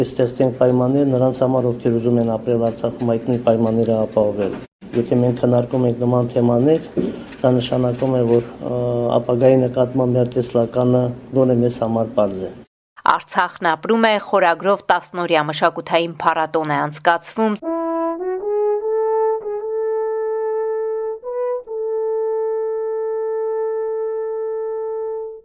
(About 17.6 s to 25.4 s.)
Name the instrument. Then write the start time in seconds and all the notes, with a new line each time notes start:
horn
17.62 E4
18.19 F#4
18.40 G#4
18.80 A4
19.41 G#4
19.60 A4
21.22 B4
21.66 A4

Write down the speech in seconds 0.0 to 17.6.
է ստեղծենք պայմաններ նրանց համար, ովքեր ուզում են ապրել Արցախում այդ նույն պայմանները ապահովել։ Եթե մենք քննարկում ենք նման թեմաներ, դա նշանակում է, որ ապագայի նկատմամբ մեր տեսլականը դոնե մեզ համար բարձ է։ Արցախն ապրում է խորագրով 10-նորյա մշակութային փառատոն է անցկացվում։